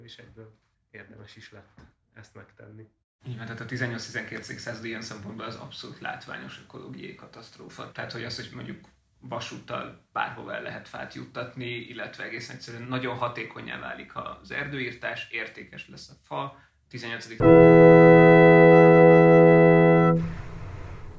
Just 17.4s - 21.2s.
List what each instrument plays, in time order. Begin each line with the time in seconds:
17.40 tuba E3, trombone B3, horn G#4, trumpet E5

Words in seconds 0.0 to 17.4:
és egyből érdemes is lett ezt megtenni. Van, tehát a 18-19. század ilyen szempontból az abszolút látványos ökológiai katasztrófa. Tehát, hogy az, hogy mondjuk vasúttal bárhova el lehet fát juttatni, illetve egész egyszerűen nagyon hatékonyá válik az erdőírtás, értékes lesz a fa, 18.